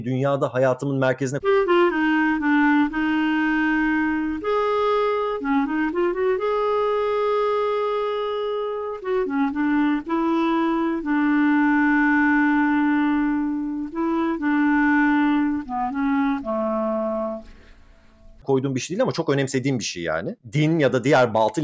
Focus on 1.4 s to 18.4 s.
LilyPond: \new Staff \with { instrumentName = "clarinet" } { \time 4/4 \tempo 4 = 120 g'8 f'8 dis'4 d'4 dis'4~ | dis'2 gis'2 | cis'8 dis'8 f'8 fis'8 gis'2~ | gis'2.~ gis'16 fis'8 cis'16~ |
cis'16 d'4 e'2 d'8.~ | d'1~ | d'4 e'4 d'2~ | d'8 b8 cis'4 a2 | }